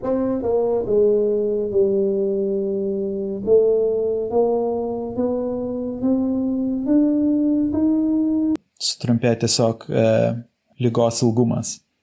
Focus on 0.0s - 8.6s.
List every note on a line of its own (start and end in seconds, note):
0.02 0.42 C4
0.42 0.85 A#3
0.86 1.71 G#3
1.71 3.42 G3
3.45 4.30 A3
4.30 5.15 A#3
5.16 6.01 B3
6.01 6.86 C4
6.86 7.71 D4
7.72 8.56 D#4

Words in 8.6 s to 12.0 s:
sutrumpėja tiesiog lygos ilgumas.